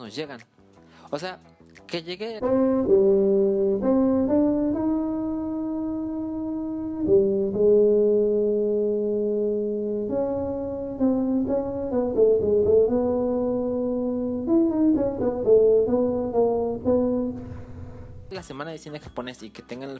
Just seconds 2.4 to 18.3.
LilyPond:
\new Staff \with { instrumentName = "tuba" } { \time 4/4 \tempo 4 = 129 c'4 g2 c'4 | d'4 dis'2.~ | dis'2 g4 gis4~ | gis1~ |
gis8 cis'2 c'4 cis'8~ | cis'8 b8 a8 gis8 a8 b4.~ | b2 e'8 dis'8 cis'8 b8 | a4 b4 ais4 b4 | }